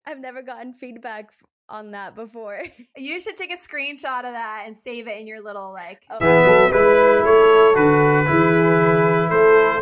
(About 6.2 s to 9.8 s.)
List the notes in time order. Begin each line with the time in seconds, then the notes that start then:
6.20 E3 B3 G#4 E5
6.44 F#3 A4
6.70 G#3 E4 B4
7.22 A3 A4 C#5
7.74 D3 F#4 B4
8.26 E3 E4 G#4
9.28 A3 A4 C5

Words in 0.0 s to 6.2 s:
I've never gotten feedback on that before. you should take a screenshot of that and save it in your little like oh,